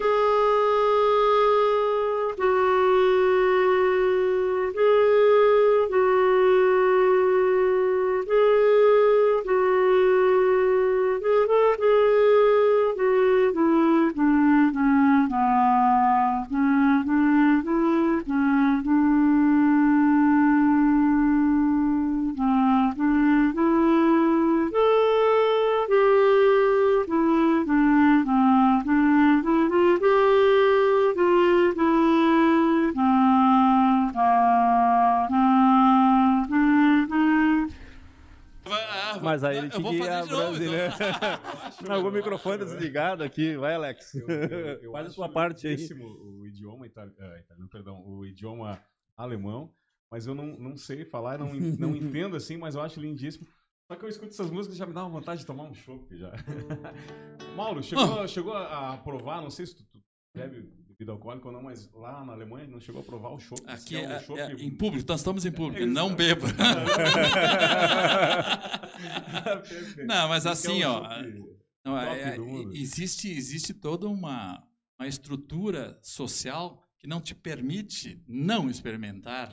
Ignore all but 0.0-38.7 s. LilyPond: \new Staff \with { instrumentName = "clarinet" } { \time 4/4 \tempo 4 = 51 gis'2 fis'2 | gis'4 fis'2 gis'4 | fis'4. gis'16 a'16 gis'4 fis'8 e'8 | d'8 cis'8 b4 cis'8 d'8 e'8 cis'8 |
d'2. c'8 d'8 | e'4 a'4 g'4 e'8 d'8 | c'8 d'8 e'16 f'16 g'4 f'8 e'4 | c'4 ais4 c'4 d'8 dis'8 | }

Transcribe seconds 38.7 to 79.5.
Ah, ah, Mas aí ah, ele eu tinha vou que ir fazer a de novo, brasileira. então. Não, o microfone desligado aqui. Vai, Alex. Eu- eu- eu Faz a sua parte aí. O idioma itali- ah, italiano, perdão, o idioma alemão, mas eu não, não sei falar, não, não entendo assim, mas eu acho lindíssimo. Só que eu escuto essas músicas e já me dá uma vontade de tomar um chopp já. Mauro, chegou, chegou a provar, não sei se tu, tu bebe bebida alcoólica ou não, mas lá na Alemanha não chegou a provar o chopp. Aqui é um é, chopp- é em público, nós estamos em público, É isso, não beba. Perfeito. Não, mas assim, é um ó, Não, é- mundo. existe, existe toda uma, uma estrutura social que não te permite não experimentar.